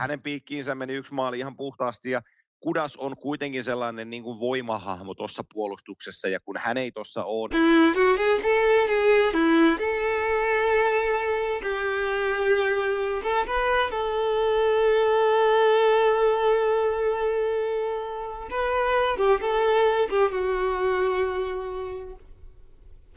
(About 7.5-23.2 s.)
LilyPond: \new Staff \with { instrumentName = "violin" } { \time 4/4 \tempo 4 = 131 e'4 fis'8 gis'8 a'4 gis'4 | e'4 a'2.~ | a'4 g'2.~ | g'8 a'8 b'4 a'2~ |
a'1~ | a'1 | b'4. g'8 a'4. g'8 | fis'1 | }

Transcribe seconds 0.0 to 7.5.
hänen piikkiinsä meni yksi maali ihan puhtaasti ja Kudas on kuitenkin sellainen niin kuin voimahahmo tuossa puolustuksessa ja kun hän ei tuossa ole,